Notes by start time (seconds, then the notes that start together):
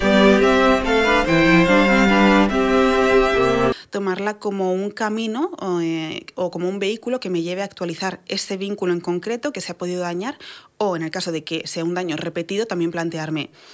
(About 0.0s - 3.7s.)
0.00 G3 B3 G4 D5
0.40 C4 E5
0.82 A3 A4 F5
1.03 D4 B4
1.24 E3 E4 C5 G5
1.45 F3
1.64 G3 D4 F5
1.87 C4
2.07 D4 B4
2.48 C4 G4 E5
3.34 C3 A#3